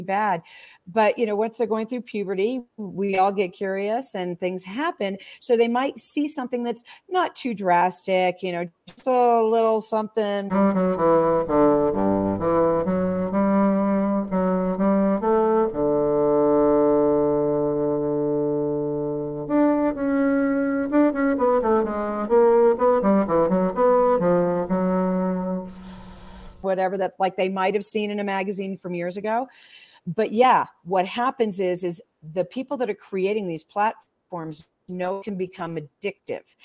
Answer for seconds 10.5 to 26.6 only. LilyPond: \new Staff \with { instrumentName = "bassoon" } { \time 4/4 \tempo 4 = 127 g8 fis8 e4 d4 g,4 | e4 fis4 g2 | fis4 g4 a4 d4~ | d1~ |
d2. d'4 | cis'2 d'8 cis'8 b8 a8 | gis4 ais4 b8 g8 e8 fis8 | b4 f4 fis2 | }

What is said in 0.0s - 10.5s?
bad. But you know once they're going through puberty we all get curious and things happen. So they might see something that's not too drastic you know just a little something